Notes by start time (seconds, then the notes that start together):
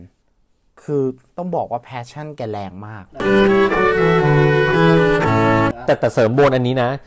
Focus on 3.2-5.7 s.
3.20 G3 D4 G4 B4
3.47 E4 C#5
3.69 F#3 F#4 A4 D5
3.96 E3 E5
4.19 D3 B4
4.70 E3 E4 G#4
4.97 D4
5.19 A2 C#4 E4 A4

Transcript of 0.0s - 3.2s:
คือ ต้องบอกว่า passion แกแรงมาก